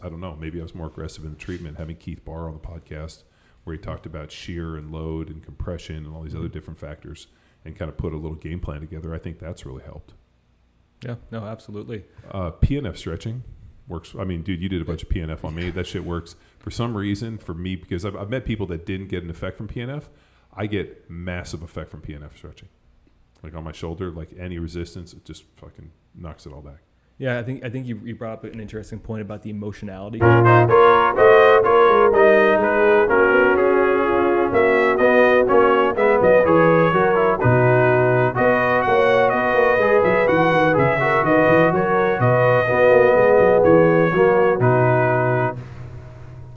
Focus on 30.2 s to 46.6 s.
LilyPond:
<<
  \new Staff \with { instrumentName = "trumpet" } { \time 4/4 \tempo 4 = 125 ais'8 c''8 cis''4 dis''4 cis''4 | dis''4 b'4 ais'4 gis'4~ | gis'4 e''4 dis''4 cis''4 | e''8 dis''8 cis''2 b'4~ |
b'4 dis''4 fis''4 dis''4~ | dis''8 e''8 fis''4 e''4 dis''4 | cis''4 dis''2. | cis''2 b'2 | }
  \new Staff \with { instrumentName = "horn" } { \time 4/4 f'4 ais'4 c''4 ais'4~ | ais'4 gis'4 fis'2 | f'4 fis'2. | b'2 ais'4 fis'4~ |
fis'4 b'4 cis''4 b'4~ | b'2~ b'8 ais'8 b'4 | ais'4 b'4 fis'4 gis'4~ | gis'4 fis'2. | }
  \new Staff \with { instrumentName = "trombone" } { \time 4/4 cis'8 dis'8 f'4 fis'4 f'4 | dis'2 cis'2~ | cis'2 b4 cis'4 | b4 gis'4 fis'8 e'8 dis'4~ |
dis'4 fis'2. | gis'4 fis'4 gis'8 fis'4.~ | fis'2 b2~ | b4 ais4 dis'2 | }
  \new Staff \with { instrumentName = "tuba" } { \time 4/4 ais,4 ais4 a4 ais8 gis8 | g4 gis4 ais8 b8 cis'4~ | cis'4 ais4 b4 ais4 | gis8 fis8 e4 fis4 b,4~ |
b,4 b4 ais4 b8 ais8 | gis8 fis8 e8 dis8 cis4 dis8 e8 | fis4 b,4 b8 ais8 gis8 fis8 | e4 fis4 b,2 | }
>>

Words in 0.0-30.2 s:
I don't know. Maybe I was more aggressive in the treatment. Having Keith Barr on the podcast where he talked about shear and load and compression and all these other different factors and kind of put a little game plan together. I think that's really helped. Yeah, no, absolutely. Uh, PNF stretching works. I mean, dude, you did a bunch of PNF on me. That shit works for some reason for me because I've, I've met people that didn't get an effect from PNF. I get massive effect from PNF stretching, like on my shoulder, like any resistance, it just fucking knocks it all back. Yeah, I think I think you, you brought up an interesting point about the emotionality